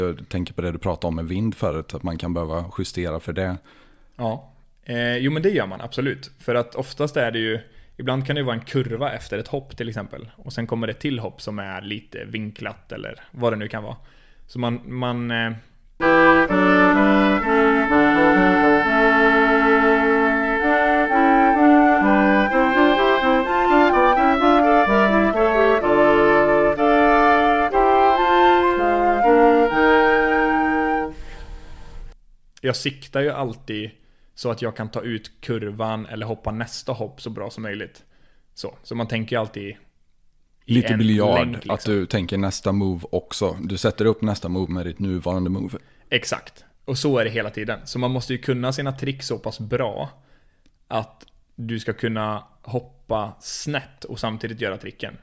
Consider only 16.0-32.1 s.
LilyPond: <<
  \new Staff \with { instrumentName = "flute" } { \time 4/4 \tempo 4 = 127 b'4 d''4 e''2 | fis''2 e''2~ | e''4.~ e''16 fis''4 g''4 fis''16~ | fis''8. g''2. a''16~ |
a''8. g''4 f''4 e''4~ e''16~ | e''8. d''2 f''4~ f''16~ | f''8. g''4 a''4 c'''16 f''4~ | f''4 g''2. | }
  \new Staff \with { instrumentName = "oboe" } { \time 4/4 g'4 a'4 b'4 a'4~ | a'1~ | a'1~ | a'8. b'4 c''2~ c''16~ |
c''16 f''8 d''8 e''4 d''4. cis''16~ | cis''8. a'2 d''4~ d''16~ | d''8. c''2.~ c''16 | ais'1 | }
  \new Staff \with { instrumentName = "clarinet" } { \time 4/4 e'4 d'2 cis'4 | d'2 cis'2~ | cis'4.~ cis'16 d'4 e'4 d'16~ | d'4.~ d'16 e'8 f'8 g'8 e'8 f'16~ |
f'4~ f'16 e'8 f'8 a'8 ais'8 e'8 a'16~ | a'16 g'8 f'2 a'4~ a'16~ | a'8. g'4 f'2~ f'16 | d'4 dis'2. | }
  \new Staff \with { instrumentName = "bassoon" } { \time 4/4 e4 fis4 g4 a4 | d8 e8 fis8 d8 a2~ | a4.~ a16 d'4 cis'4 d'16~ | d'8. g4 c'8 d'8 e'8 c'8 f'16~ |
f'16 d'8 b8 cis'8 d'4 g4 a16~ | a8. d2 d'4~ d'16~ | d'8. e'4 f'4~ f'16 gis4 | ais4 dis2. | }
>>